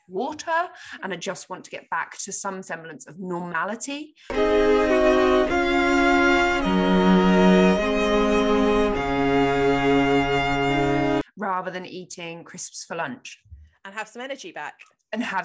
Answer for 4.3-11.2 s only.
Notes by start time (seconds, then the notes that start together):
4.30 C4 D#4 G#4 D#5
4.89 F#4
5.49 C#4 F4 F5
6.61 F#3 A#4 D#5
7.76 G#3 C4 G#4
8.93 C#3 C#4 F5
10.69 D#4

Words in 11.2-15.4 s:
rather than eating crisps for lunch. And have some energy back. And have